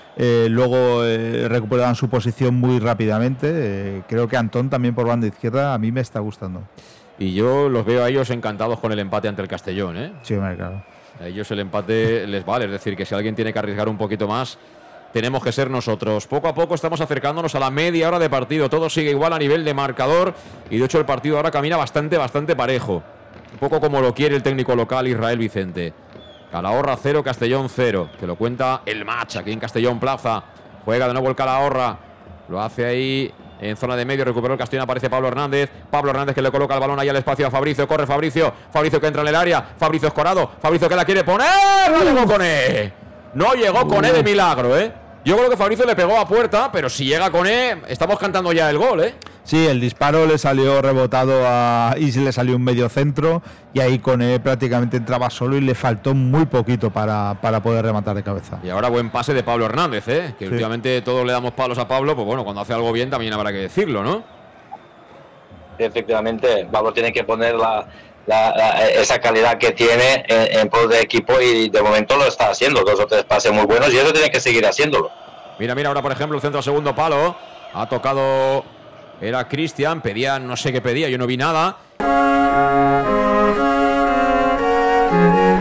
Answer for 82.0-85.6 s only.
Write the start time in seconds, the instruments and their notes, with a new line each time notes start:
82.00 cello C#4, trombone C#4, viola G#4, flute F5
82.53 cello C#3
83.02 cello G#3, trombone C4, flute D#5
83.54 trombone C#4, cello C#4, flute F5
84.07 cello C4
84.57 cello A#3, viola A#4, flute F#5
85.08 cello F3, viola G#4, flute G#5
85.32 cello F#3, viola A#4